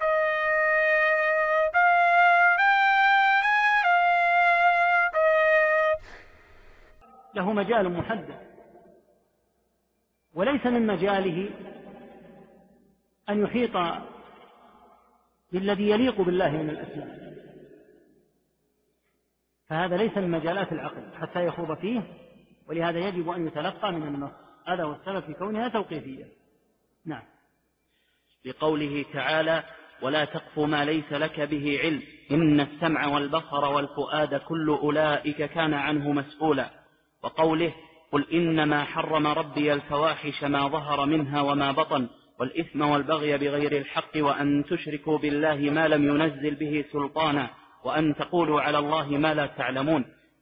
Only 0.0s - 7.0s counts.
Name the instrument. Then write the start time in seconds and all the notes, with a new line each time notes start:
trumpet
0.00 D#5
1.73 F5
2.58 G5
3.42 G#5
3.83 F5
5.13 D#5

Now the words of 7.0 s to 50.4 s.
له مجال محدد وليس من مجاله أن يحيط بالذي يليق بالله من الأسماء. فهذا ليس من مجالات العقل حتى يخوض فيه ولهذا يجب أن يتلقى من النص. هذا هو السبب في كونها توقيفية. نعم. لقوله تعالى ولا تقف ما ليس لك به علم إن السمع والبصر والفؤاد كل أولئك كان عنه مسؤولا وقوله قل إنما حرم ربي الفواحش ما ظهر منها وما بطن والإثم والبغي بغير الحق وأن تشركوا بالله ما لم ينزل به سلطانا وأن تقولوا على الله ما لا تعلمون